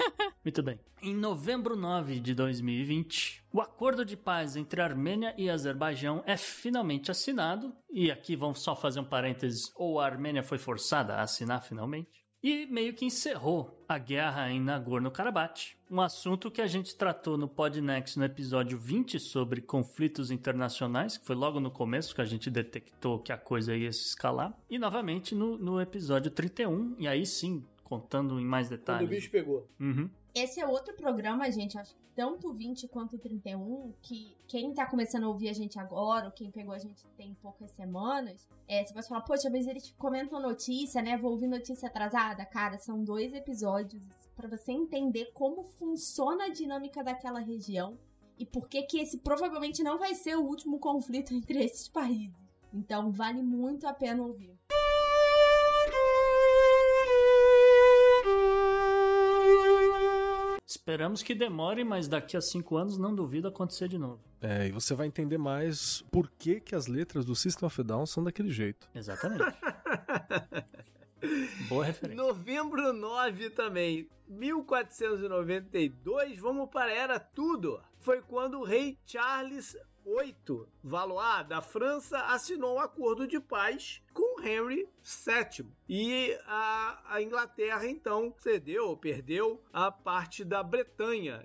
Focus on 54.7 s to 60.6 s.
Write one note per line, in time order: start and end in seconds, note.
54.70 55.88 D5
55.92 57.06 C5
57.06 58.23 B4
58.23 60.58 G4